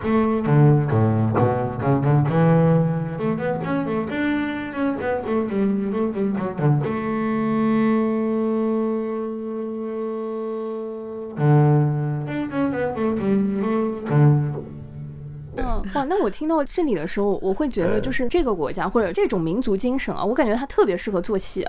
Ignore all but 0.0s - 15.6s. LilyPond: \new Staff \with { instrumentName = "double bass" } { \time 4/4 \tempo 4 = 132 a4 d4 a,4 b,4 | cis8 d8 e2 a8 b8 | cis'8 a8 d'4. cis'8 b8 a8 | g4 a8 g8 fis8 d8 a4~ |
a1~ | a1~ | a4 d2 d'8 cis'8 | b8 a8 g4 a4 d4 | }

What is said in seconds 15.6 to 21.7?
哇，那我听到这里的时候，我会觉得就是这个国家或者这种民族精神啊，我感觉它特别适合做戏。